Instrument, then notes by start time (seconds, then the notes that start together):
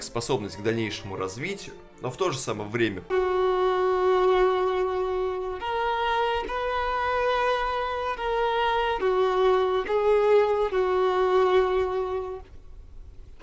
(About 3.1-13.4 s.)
violin
3.10 F#4
5.60 A#4
6.47 B4
8.16 A#4
9.00 F#4
9.87 G#4
10.71 F#4